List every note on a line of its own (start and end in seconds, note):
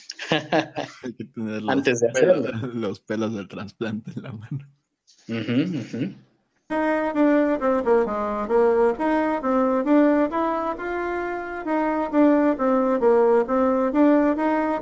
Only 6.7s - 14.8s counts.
6.70 7.14 D#4
7.14 7.59 D4
7.60 7.82 C4
7.85 8.05 A#3
8.05 8.48 G#3
8.48 8.93 A#3
8.98 9.41 D#4
9.41 9.84 C4
9.84 10.29 D4
10.30 10.75 E4
10.77 11.65 F4
11.65 12.10 D#4
12.11 12.56 D4
12.57 12.99 C4
12.99 13.44 A#3
13.47 13.92 C4
13.92 14.36 D4
14.36 14.81 D#4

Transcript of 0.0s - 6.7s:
hay que tener los Antes de hacerlo. los pelos del trasplante en la mano.